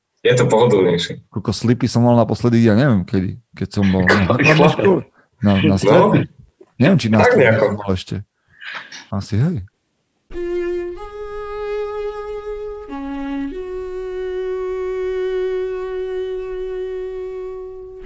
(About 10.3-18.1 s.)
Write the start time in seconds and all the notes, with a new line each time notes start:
10.34 F4
10.96 G#4
12.88 C#4
13.51 F#4